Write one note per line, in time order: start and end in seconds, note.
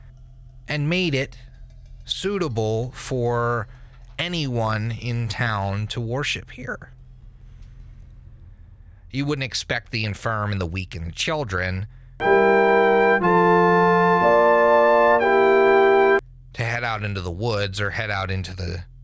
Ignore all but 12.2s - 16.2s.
12.20 13.20 G3
12.20 13.21 E4
12.20 13.20 A#4
12.20 13.20 G5
13.20 14.20 F3
13.20 15.21 F4
13.20 14.21 A4
13.20 15.19 A5
14.20 16.19 A#3
14.20 15.21 D5
15.19 16.19 E4
15.19 16.19 G4
15.19 16.19 G5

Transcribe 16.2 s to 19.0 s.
to head out into the woods or head out into the